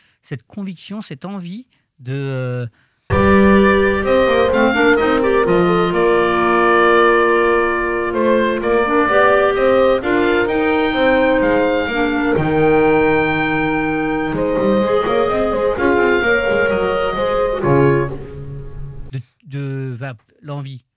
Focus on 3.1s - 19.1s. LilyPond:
<<
  \new Staff \with { instrumentName = "oboe" } { \time 4/4 \tempo 4 = 128 d''2 dis''4 f''4 | dis''8 d''8 dis''4 d''2~ | d''2~ d''8. c''4 d''16~ | d''4.~ d''16 dis''4 f''4 g''16~ |
g''4.~ g''16 f''2 g''16~ | g''1 | dis''2. f''4~ | f''4 dis''2 cis''4 | }
  \new Staff \with { instrumentName = "horn" } { \time 4/4 b'2 c''4. ais'8~ | ais'4. a'8 ais'2~ | ais'2~ ais'8. c''4 ais'16~ | ais'8. d''4 c''4 ais'4~ ais'16~ |
ais'8. c''2 ais'4~ ais'16~ | ais'1 | c''4. cis''8 dis''8 c''8 gis'4 | cis''2 c''4 gis'4 | }
  \new Staff \with { instrumentName = "clarinet" } { \time 4/4 g'2. c'8 d'8 | dis'8 g'8 f'2.~ | f'1~ | f'16 d'8 g'2 f'4 dis'16~ |
dis'2~ dis'8. d'4 dis'16~ | dis'1~ | dis'4 gis'2 f'4 | ais'2 gis'8. fis'16 f'4 | }
  \new Staff \with { instrumentName = "double bass" } { \time 4/4 g2 c'8 ais8 a8 ais8 | c'4 f4 ais2~ | ais2~ ais8. a4 ais16~ | ais8. b4 c'4 d'4 dis'16~ |
dis'8. c'4 gis4 ais4 dis16~ | dis1 | gis8 g8 gis8 ais8 c'8 gis8 cis'8 c'8 | ais8 gis8 fis4 gis4 cis4 | }
>>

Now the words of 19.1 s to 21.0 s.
euh, va, l'envie.